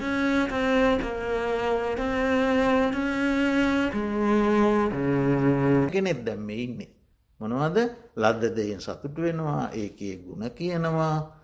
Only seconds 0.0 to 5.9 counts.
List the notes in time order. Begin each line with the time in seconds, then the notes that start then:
0.00 C#4
0.49 C4
1.01 A#3
1.97 C4
2.93 C#4
3.93 G#3
4.91 C#3